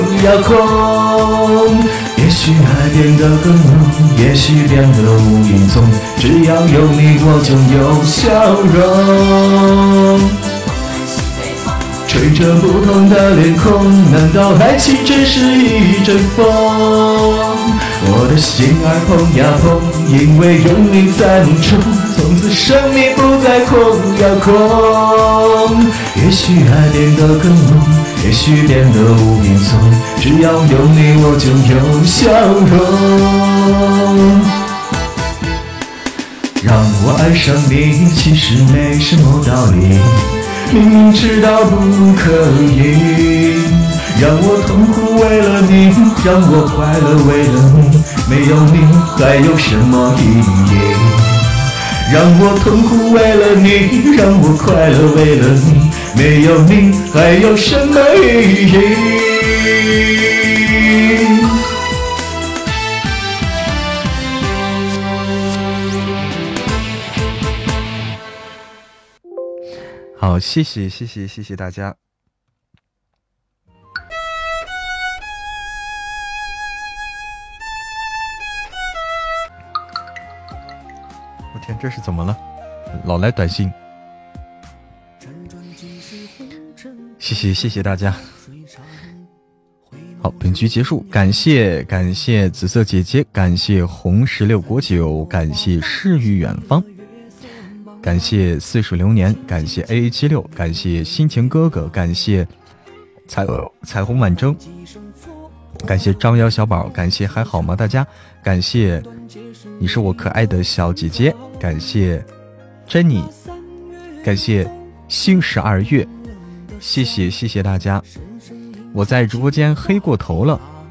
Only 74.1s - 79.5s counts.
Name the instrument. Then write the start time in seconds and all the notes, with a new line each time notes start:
violin
74.10 E5
74.66 F#5
75.21 G#5
77.59 A5
78.40 G#5
78.72 F#5
78.94 E5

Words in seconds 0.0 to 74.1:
呀空。也许爱变得更浓，也许变得无影踪，只要有你我就有笑容。吹着不同的脸孔，难道爱情只是一阵风？我的心儿碰呀碰，因为有你在梦中，从此生命不再空呀空。也许爱变得更浓，也许变得无影踪，只要有你我就有笑容。让我爱上你，其实没什么道理，明明知道不可以。让我痛苦为了你，让我快乐为了你，没有你还有什么意义？让我痛苦为了你，让我快乐为了你，没有你还有什么意义？好，谢谢谢谢谢谢大家。